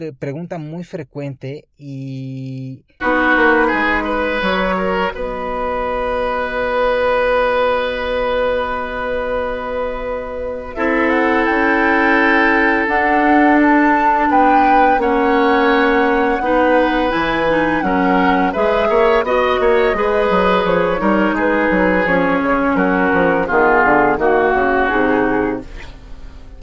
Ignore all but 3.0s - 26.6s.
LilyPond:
<<
  \new Staff \with { instrumentName = "flute" } { \time 4/4 \tempo 4 = 85 b'2 cis''4 dis''4~ | dis''1~ | dis''2. e''8 fis''8 | g''2 fis''4 a''4 |
g''4 fis''2. | gis''4 fis''4 e''4 dis''4~ | dis''4 cis''4 b'4 cis''4 | ais'4 gis'4 fis'4 gis'4 | }
  \new Staff \with { instrumentName = "oboe" } { \time 4/4 fis'4 gis'8 b'4 ais'8 b'4~ | b'1~ | b'2. a'4~ | a'1 |
b'4 cis''2 b'4~ | b'4 ais'4 b'8 cis''8 dis''8 cis''8 | b'4. ais'8 gis'2 | fis'4 f'4 fis'2 | }
  \new Staff \with { instrumentName = "clarinet" } { \time 4/4 dis'2 fis'2~ | fis'1~ | fis'2. e'4~ | e'2 d'2~ |
d'4 cis'2 dis'4 | e'8 dis'8 cis'4 gis'4 fis'4 | gis'4. dis'4. cis'4~ | cis'4 b4 ais4 dis'4 | }
  \new Staff \with { instrumentName = "bassoon" } { \time 4/4 b8 ais8 gis4 fis4 b4~ | b1~ | b2. c'4 | cis'2 d'2 |
b4 ais2 b4 | e4 fis4 gis8 ais8 b8 ais8 | gis8 fis8 f8 g8 gis8 fis8 f8 cis8 | fis8 f8 dis8 d8 dis8 cis8 c4 | }
>>